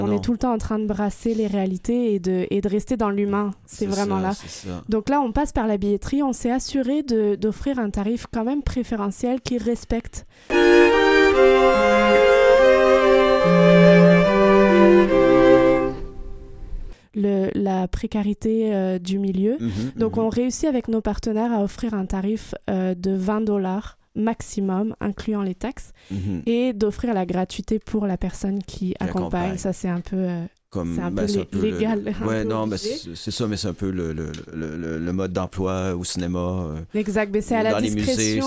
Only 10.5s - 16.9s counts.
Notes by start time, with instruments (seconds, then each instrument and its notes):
10.50 cello D4, viola F4, violin A#4 G#5
10.90 cello D#4, viola G4, violin G5
11.32 cello C4, violin C5 F5
11.73 cello G#3, viola G#4
12.17 cello A#3
12.57 cello C4, viola G4, violin D#5
13.00 violin D5
13.40 cello F3, viola G#4
14.24 cello G3, viola G4, violin B4
14.69 viola F4
15.07 cello C3, viola E4, violin G4 C5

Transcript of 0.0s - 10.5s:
on non. est tout le temps en train de brasser les réalités et de, et de rester dans l'humain. C'est vraiment ça, là. Donc là, on passe par la billetterie. On s'est assuré d'offrir un tarif quand même préférentiel qui respecte